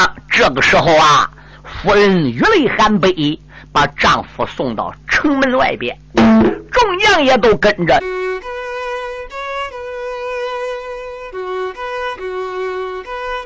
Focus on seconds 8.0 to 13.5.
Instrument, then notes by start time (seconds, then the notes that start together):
violin
8.00 F#4
8.42 B4
9.30 C#5
9.71 B4
11.32 F#4
11.75 B4
12.18 F#4
13.05 B4